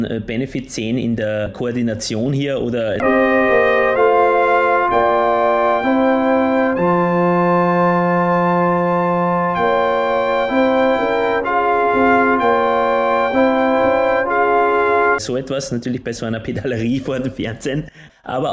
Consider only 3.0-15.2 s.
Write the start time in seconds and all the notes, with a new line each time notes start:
3.00 C4 G4 C5 D#5
3.49 A#3
3.94 A3 F4 F5
4.90 A#3 D5 G5
5.83 C4 E4 C5
6.75 F3 F4 A5
9.54 A#3 C#5 G5
10.48 C4 E4 C5
10.98 C#4 A#4
11.43 F4 G#4 F5
11.93 C4
12.39 A#3 C#5 G5
13.32 C4 E4 C5
13.83 C#4
14.25 F4 G#4 F5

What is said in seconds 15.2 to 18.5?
so etwas, natürlich bei so einer Pedalerie vor dem Fernsehen. Aber